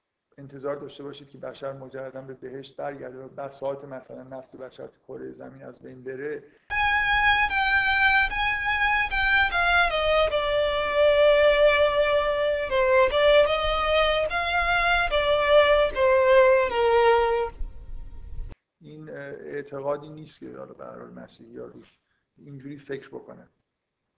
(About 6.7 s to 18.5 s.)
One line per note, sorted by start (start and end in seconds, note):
6.70 7.49 G#5
7.49 8.29 G5
8.30 9.10 G#5
9.10 9.50 G5
9.51 9.90 F5
9.90 10.30 D#5
10.30 12.69 D5
12.69 13.09 C5
13.11 13.46 D5
13.46 14.26 D#5
14.30 15.10 F5
15.10 15.90 D5
15.94 16.69 C5
16.69 17.49 A#4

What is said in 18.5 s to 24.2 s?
این اعتقادی نیست که حالا به مسیحی ها روش اینجوری فکر بکنن.